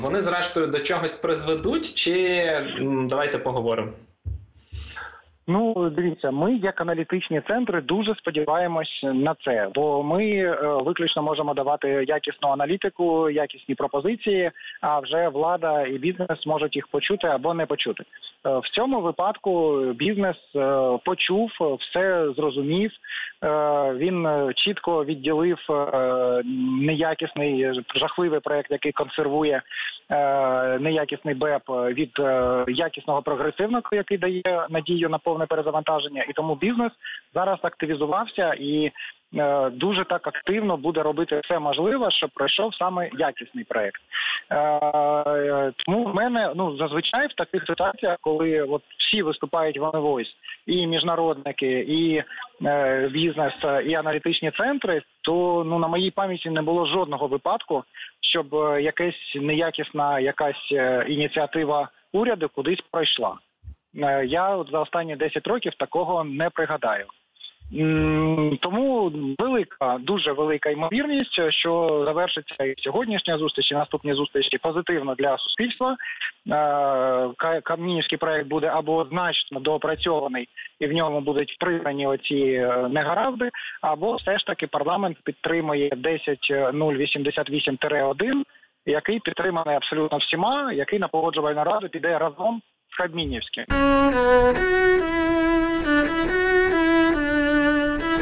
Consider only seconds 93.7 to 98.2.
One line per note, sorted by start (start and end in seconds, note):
93.70 94.12 C#4
94.12 94.55 B3
94.57 94.99 F#4
94.99 95.84 E4
95.84 96.06 D4
96.07 96.28 E4
96.28 96.71 F#4
96.71 97.13 E4
97.13 97.99 D4
98.00 98.21 E4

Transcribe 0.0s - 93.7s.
Вони зрештою зрештою до чогось призведуть, чи давайте поговоримо. Ну, дивіться, ми, як аналітичні центри, дуже сподіваємось на це, бо ми е, виключно можемо давати якісну аналітику, якісні пропозиції. А вже влада і бізнес можуть їх почути або не почути. Е, в цьому випадку бізнес е, почув, все зрозумів. Він чітко відділив неякісний жахливий проект, який консервує неякісний БЕП від якісного прогресивного, який дає надію на повне перезавантаження. І тому бізнес зараз активізувався і Е, дуже так активно буде робити все можливе, щоб пройшов саме якісний проект. Е, тому в мене ну зазвичай в таких ситуаціях, коли от всі виступають в Voice, і міжнародники, і е, бізнес, і аналітичні центри, то ну на моїй пам'яті не було жодного випадку, щоб якась неякісна якась ініціатива уряду кудись пройшла. Я от за останні 10 років такого не пригадаю. Тому велика, дуже велика ймовірність, що завершиться і сьогоднішня зустріч, і наступні зустрічі позитивно для суспільства. Е, Камінівський проект буде або значно доопрацьований, і в ньому будуть признані оці е, негаразди, або все ж таки парламент підтримує 10.088-1, який підтриманий абсолютно всіма, який на погоджувальну раду піде разом з Кабмінівським.